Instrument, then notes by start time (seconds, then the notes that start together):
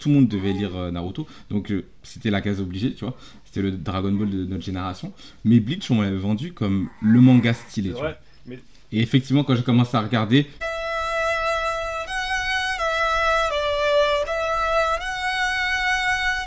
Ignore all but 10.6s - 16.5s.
violin
10.60 E5
12.06 F#5
12.78 E5
13.50 D5
14.26 E5
15.00 F#5